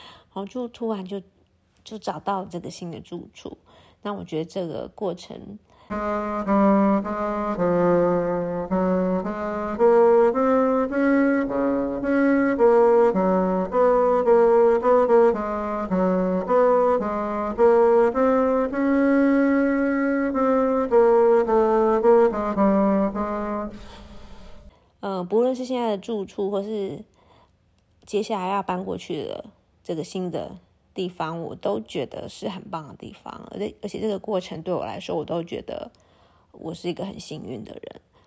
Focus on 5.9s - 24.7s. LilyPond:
\new Staff \with { instrumentName = "bassoon" } { \time 4/4 \tempo 4 = 108 gis4 g4 gis4 f4~ | f4 fis4 gis4 ais4 | c'4 cis'4 cis4 cis'4 | ais4 fis4 b4 ais4 |
b8 ais8 gis4 fis4 b4 | gis4 ais4 c'4 cis'4~ | cis'2 c'4 ais4 | a4 ais8 gis8 g4 gis4 | }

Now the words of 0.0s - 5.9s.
然后就突然就就找到这个新的住处。那我觉得这个过程，